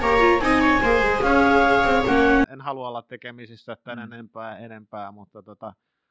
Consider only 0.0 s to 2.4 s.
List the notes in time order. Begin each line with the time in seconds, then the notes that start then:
0.00 A#3 G4 C#5 A#5
0.20 F4
0.39 C4 D#4 D#5 G#5
0.60 C#5
0.81 A#3 G#4 C5
1.01 G#3
1.21 C#4 C#5 F5
1.84 C4
2.05 A#3 C#4 F#5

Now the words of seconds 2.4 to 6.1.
en halua olla tekemisissä tämän Mm. mm. enempää enempää, mutta tota,